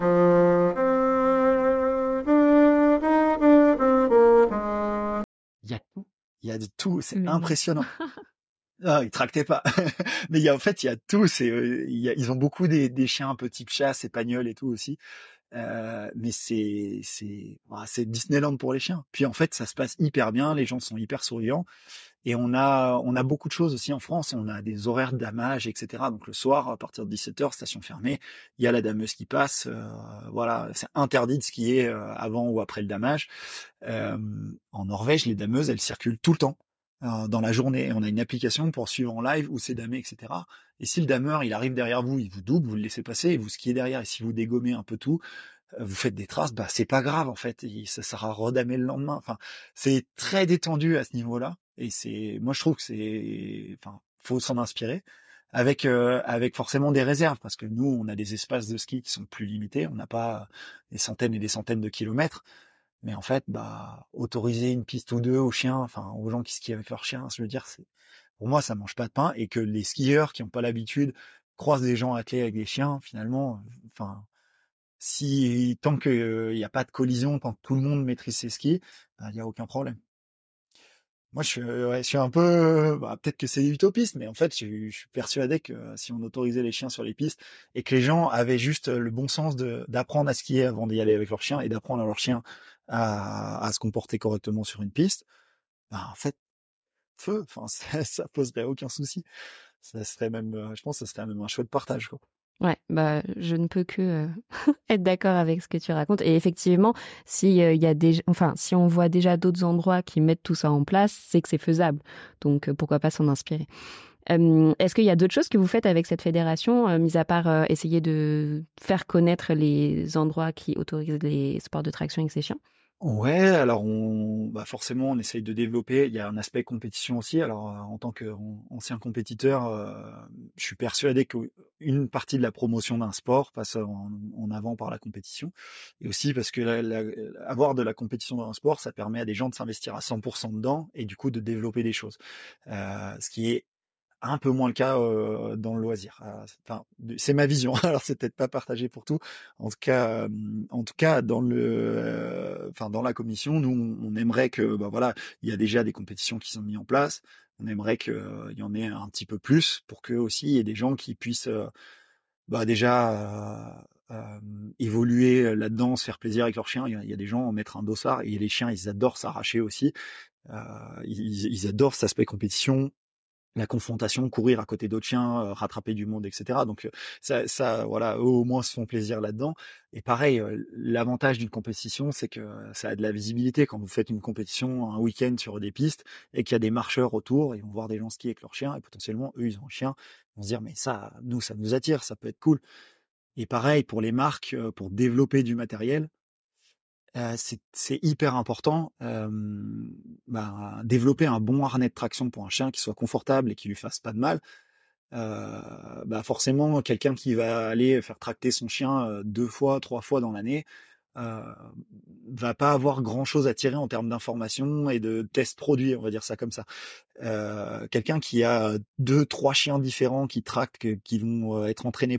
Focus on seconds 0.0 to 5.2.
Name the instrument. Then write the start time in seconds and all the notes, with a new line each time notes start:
bassoon
0.00 F3
0.74 C4
2.25 D4
3.01 D#4
3.39 D4
3.78 C4
4.09 A#3
4.50 G#3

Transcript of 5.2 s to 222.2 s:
Il y a tout. Il y a de tout. C'est impressionnant. Ah, ils tractaient pas. Mais il y a, en fait, il y a tout. C'est, euh, ils ont beaucoup des, des chiens un peu type chasse, espagnols et tout aussi. Euh, mais c'est c'est c'est Disneyland pour les chiens. Puis en fait, ça se passe hyper bien. Les gens sont hyper souriants. Et on a on a beaucoup de choses aussi en France. On a des horaires damage, etc. Donc le soir, à partir de 17h, station fermée, il y a la dameuse qui passe. Euh, voilà, c'est interdit de skier euh, avant ou après le damage. en Norvège, les dameuses, elles circulent tout le temps. Euh, dans la journée. On a une application pour suivre en live où c'est damé, etc. Et si le dameur il arrive derrière vous, il vous double, vous le laissez passer, et vous skiez derrière. Et si vous dégommez un peu tout, euh, vous faites des traces, bah c'est pas grave en fait. ça sera redamé le lendemain. Enfin, c'est très détendu à ce niveau-là. Et c'est, moi je trouve que c'est, enfin, faut s'en inspirer avec euh, avec forcément des réserves parce que nous on a des espaces de ski qui sont plus limités, on n'a pas des centaines et des centaines de kilomètres. Mais en fait, bah, autoriser une piste ou deux aux chiens, enfin, aux gens qui skient avec leurs chiens, je veux dire, c'est, pour moi, ça mange pas de pain et que les skieurs qui n'ont pas l'habitude croisent des gens attelés avec des chiens, finalement, enfin, si, tant qu'il n'y a pas de collision, tant que tout le monde maîtrise ses skis, bah, il n'y a aucun problème. Moi, je suis, ouais, je suis un peu, bah, peut-être que c'est utopiste, mais en fait, je, suis persuadé que si on autorisait les chiens sur les pistes et que les gens avaient juste le bon sens de d'apprendre à skier avant d'y aller avec leur chien et d'apprendre à leur chien à, se comporter correctement sur une piste, bah, en fait, feu, enfin, ça, ça poserait aucun souci. Ça serait même, je pense, que ça serait même un chouette partage, quoi. Ouais, bah je ne peux que euh, être d'accord avec ce que tu racontes. Et effectivement, si euh, il y a des, enfin, si on voit déjà d'autres endroits qui mettent tout ça en place, c'est que c'est faisable. Donc euh, pourquoi pas s'en inspirer. Est-ce qu'il y a d'autres choses que vous faites avec cette fédération, mis à part essayer de faire connaître les endroits qui autorisent les sports de traction avec ces chiens? Ouais, alors on, bah forcément, on essaye de développer. Il y a un aspect compétition aussi. Alors, euh, en tant qu'ancien compétiteur, euh, je suis persuadé qu'une partie de la promotion d'un sport passe en, avant par la compétition, et aussi parce que avoir de la compétition dans un sport, ça permet à des gens de s'investir à 100% dedans et du coup de développer des choses. Euh, ce qui est un peu moins le cas euh, dans le loisir. Euh, enfin, c'est ma vision. Alors c'est peut-être pas partagé pour tout. En tout cas, euh, en tout cas dans le, enfin dans la commission, nous on aimerait que, bah voilà, il y a déjà des compétitions qui sont mises en place. On aimerait qu'il y en ait un petit peu plus pour que aussi il y ait des gens qui puissent, bah déjà évoluer là-dedans, se faire plaisir avec leurs chiens. Il y, a, des gens mettre un dossard et les chiens ils adorent s'arracher aussi. ils, ils, adorent cet aspect compétition la confrontation, courir à côté d'autres chiens, euh, rattraper du monde, etc. Donc euh, ça, ça, voilà, eux au moins se font plaisir là-dedans. Et pareil, euh, l'avantage d'une compétition, c'est que ça a de la visibilité. Quand vous faites une compétition un week-end sur des pistes et qu'il y a des marcheurs autour, ils vont voir des gens skier avec leurs chiens et potentiellement eux ils ont un chien, ils vont se dire mais ça, nous ça nous attire, ça peut être cool. Et pareil pour les marques, pour développer du matériel, euh, c'est hyper important. Euh, bah, développer un bon harnais de traction pour un chien qui soit confortable et qui lui fasse pas de mal. Euh, bah forcément, quelqu'un qui va aller faire tracter son chien euh, deux fois, trois fois dans l'année, euh, va pas avoir grand chose à tirer en termes d'informations et de tests produits, on va dire ça comme ça. Euh, Quelqu'un qui a deux, trois chiens différents qui tractent, qui vont euh, être entraînés